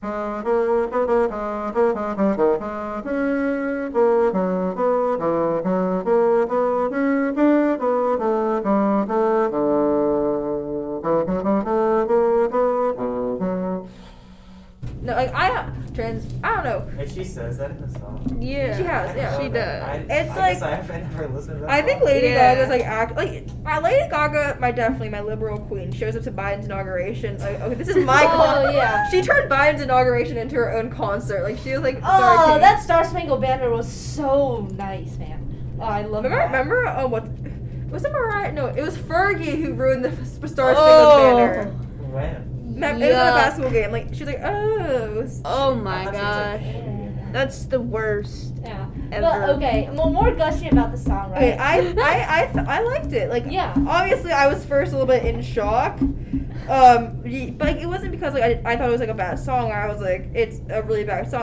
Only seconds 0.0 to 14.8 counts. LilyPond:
\new Staff \with { instrumentName = "bassoon" } { \time 4/4 \tempo 4 = 139 gis4 ais4 b8 ais8 gis4 | ais8 gis8 g8 dis8 gis4 cis'4~ | cis'4 ais4 fis4 b4 | e4 fis4 ais4 b4 |
cis'4 d'4 b4 a4 | g4 a4 d2~ | d4. e8 fis8 g8 a4 | ais4 b4 b,4 fis4 | }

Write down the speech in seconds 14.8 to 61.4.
no, like I, trans. I don't know. And she says that in the song. Yeah. She has, yeah. She does. I, It's I like- guess I haven't never listened to that I think song. Lady Yeah. Gaga's like act like uh, Lady Gaga, my definitely my liberal queen, shows up to Biden's inauguration. Like, okay, this is my. Oh, con- yeah. She turned Biden's inauguration into her own concert. Like she was like. Oh, sorry, that Star Spangled Banner was so nice, man. Oh, I love Remember? that. Remember? Oh, what? Was it Mariah? No, it was Fergie who ruined the f- Star Spangled Oh. Banner. When? Mem- It was on a basketball game. Like she's like, oh. Oh my thought she was, gosh. like, That's the worst. Yeah. Ever. But okay, more, more gushing about the song, right? Okay, I I I, th- I liked it. Like Yeah. obviously I was first a little bit in shock. Um, but like, it wasn't because like I, I thought it was like a bad song. I was like, it's a really bad song.